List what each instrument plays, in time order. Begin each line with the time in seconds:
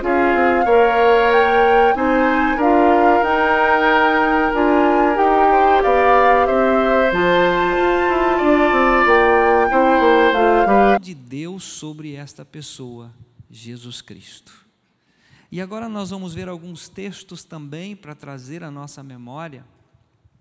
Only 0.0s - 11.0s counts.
0.00 bassoon C#4, clarinet F4, oboe G#4, flute F5
0.33 bassoon C4
0.65 bassoon A#3, clarinet A#4, oboe C#5
1.32 flute G5
1.94 bassoon C4, clarinet D#4, oboe C5, flute G#5
2.56 bassoon D4, clarinet F4, oboe A#4, flute F5
3.21 bassoon D#4, clarinet D#4, flute G5
4.53 bassoon D4, clarinet F4, flute G#5
5.14 bassoon D#4, clarinet G4, flute G5
5.51 oboe C5
5.82 bassoon B3, oboe D5, flute F5
6.46 bassoon C4, oboe C5, flute E5
7.11 bassoon F3, clarinet F4, flute A5
7.77 bassoon F4
8.08 bassoon E4
8.37 bassoon D4, oboe D5
8.71 bassoon C4
9.05 bassoon A#3, flute G5
9.69 bassoon C4, clarinet E4, oboe C5
9.99 bassoon A#3
10.32 bassoon A3, clarinet F4, flute F5
10.65 bassoon G3, clarinet G4, oboe B4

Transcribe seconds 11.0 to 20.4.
de Deus sobre esta pessoa, Jesus Cristo. E agora nós vamos ver alguns textos também para trazer à nossa memória